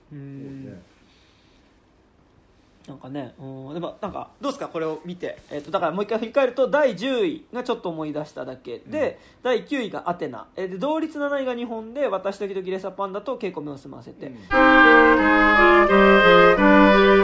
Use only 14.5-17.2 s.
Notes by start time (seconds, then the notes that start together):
14.50 C4 D#4 G4 C5
14.82 A#3
15.17 G#3 G#4
15.54 F4 D5
15.87 G3 G4 C5 D#5
16.20 F3 G#4
16.56 G3 D4 B4 D5
16.92 G4